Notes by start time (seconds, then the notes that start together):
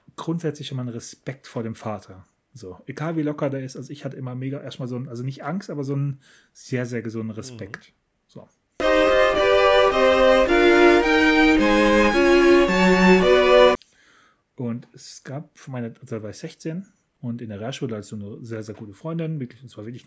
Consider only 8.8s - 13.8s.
8.80 D#4 G4 C5 D#5
9.09 F4
9.35 G4 B4 D5
9.91 C4 C5 D#5
10.46 D4 F4 A#4 F5
11.01 D#4 G5
11.57 G#3 C5 G#5
12.12 C#4 F4 C#5
12.67 F#3 F#4 A5
13.21 B3 B4 D5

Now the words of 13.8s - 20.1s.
Und es gab von meiner, also da war ich 16 und in der Realschule als so eine sehr, sehr gute Freundin, wirklich, es war wirklich